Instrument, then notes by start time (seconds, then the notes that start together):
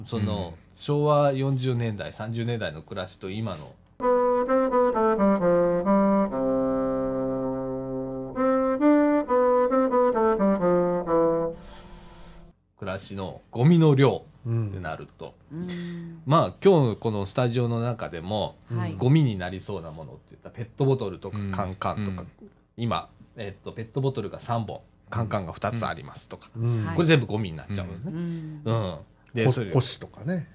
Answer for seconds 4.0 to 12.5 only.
bassoon
4.00 B3
4.47 C4
4.69 B3
4.93 A3
5.17 G3
5.39 F3
5.83 G3
6.29 C3
8.34 C4
8.79 D4
9.27 B3
9.69 C4
9.89 B3
10.13 A3
10.38 G3
10.58 F3
11.06 E3